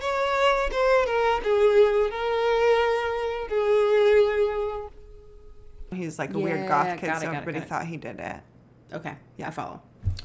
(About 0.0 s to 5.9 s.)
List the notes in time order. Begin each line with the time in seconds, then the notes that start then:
0.00 C#5
0.71 C5
1.06 A#4
1.43 G#4
2.10 A#4
3.48 G#4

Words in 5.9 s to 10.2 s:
he's like a Yeah, weird goth kid, it, so everybody thought he did it. Okay, Yeah. I follow.